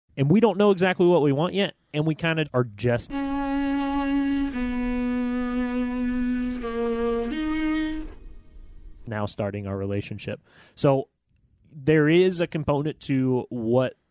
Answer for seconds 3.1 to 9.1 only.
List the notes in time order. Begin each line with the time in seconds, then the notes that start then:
3.10 C#4
4.53 B3
6.62 A#3
7.31 D#4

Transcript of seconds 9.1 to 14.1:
now starting our relationship. So there is a component to what